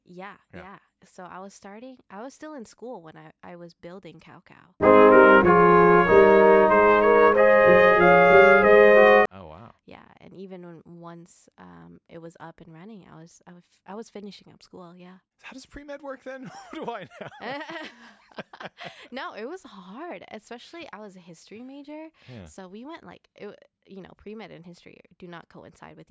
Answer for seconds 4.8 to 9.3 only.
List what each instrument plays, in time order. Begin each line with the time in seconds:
4.80 tuba G#3, trombone C4, horn D#4, trumpet G#4
5.10 tuba G3, trumpet A#4
5.42 tuba F3, trombone F4, horn G#4, trumpet C#5
6.05 tuba G3, trombone D#4, horn A#4
6.69 tuba G#3, horn G#4, trumpet C5
7.01 horn A#4, trumpet C#5
7.33 trombone G#4, horn C5, trumpet D#5
7.66 tuba F#3
7.97 tuba F3, horn C#5, trumpet F5
8.30 tuba G3
8.60 tuba G#3, horn C5, trumpet D#5
8.95 trombone F#4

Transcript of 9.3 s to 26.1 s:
Oh wow. Yeah, and even when once um, it was up and running, I was I was, I was finishing up school. Yeah. How does pre med work then? what do I know? no, it was hard. Especially I was a history major, Yeah. so we went like it, you know pre med and history do not coincide with